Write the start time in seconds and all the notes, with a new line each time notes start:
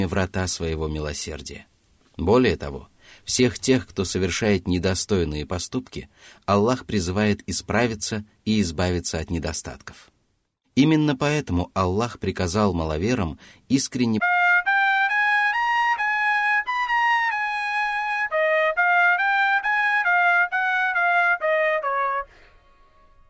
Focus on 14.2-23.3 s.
14.20 F5
14.65 G5
15.09 G#5
15.53 A#5
15.97 G#5
16.65 B5
16.87 A#5
17.30 G#5
18.30 D#5
18.76 F5
19.18 G5
19.62 G#5
20.04 F5
20.51 F#5
20.94 F5
21.40 D#5
21.82 C#5